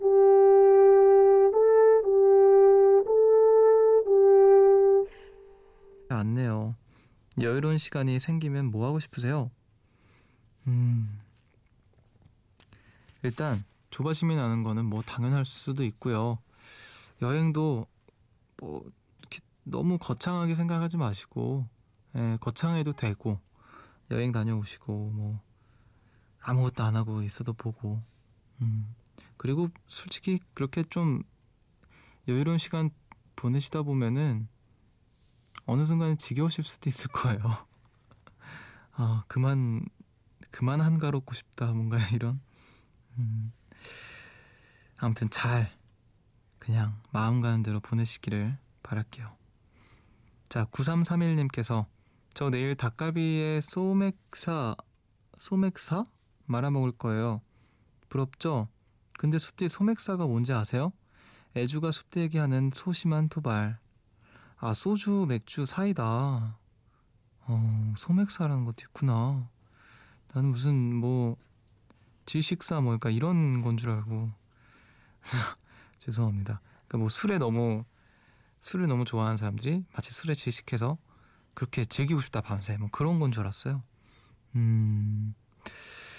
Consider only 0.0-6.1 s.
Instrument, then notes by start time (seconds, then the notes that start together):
horn
0.00 G4
1.52 A4
2.03 G4
3.06 A4
4.05 G4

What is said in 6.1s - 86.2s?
않네요. 여유로운 시간이 생기면 뭐 하고 싶으세요? 음. 일단 조바심이 나는 거는 뭐 당연할 수도 있고요. 여행도 뭐 이렇게 너무 거창하게 생각하지 마시고 예, 거창해도 되고 여행 다녀오시고 뭐 아무것도 안 하고 있어도 보고. 음. 그리고 솔직히 그렇게 좀 여유로운 시간 보내시다 보면은 어느 순간에 지겨우실 수도 있을 거예요. 아, 그만, 그만 한가롭고 싶다. 뭔가 이런. 음. 아무튼 잘, 그냥 마음 가는 대로 보내시기를 바랄게요. 자, 9331님께서 저 내일 닭갈비에 소맥사, 소맥사? 말아먹을 거예요. 부럽죠? 근데 숲디 소맥사가 뭔지 아세요? 애주가 숲디 얘기하는 소심한 토발. 아, 소주, 맥주, 사이다. 어, 소맥사라는 것도 있구나. 나는 무슨 뭐 질식사 뭐 그러니까 이런 건줄 알고 죄송합니다. 그러니까 뭐 술에 너무 술을 너무 좋아하는 사람들이 마치 술에 질식해서 그렇게 즐기고 싶다 밤새 뭐 그런 건줄 알았어요. 음.